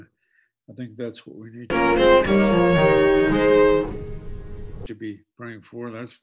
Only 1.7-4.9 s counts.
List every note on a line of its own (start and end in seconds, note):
1.70 1.98 A#3
1.70 1.97 C#4
1.70 2.24 F4
1.70 1.96 A#4
1.96 2.25 G#3
1.96 2.24 C4
1.96 2.23 C5
2.25 2.51 G3
2.25 2.76 A#3
2.25 2.50 D#4
2.25 3.32 C#5
2.50 2.75 F3
2.50 2.77 F4
2.75 3.28 D#3
2.75 3.82 D#4
2.75 3.32 G4
3.30 3.83 G#3
3.30 3.85 G#4
3.30 3.86 C5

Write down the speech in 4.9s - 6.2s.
to be praying for. That's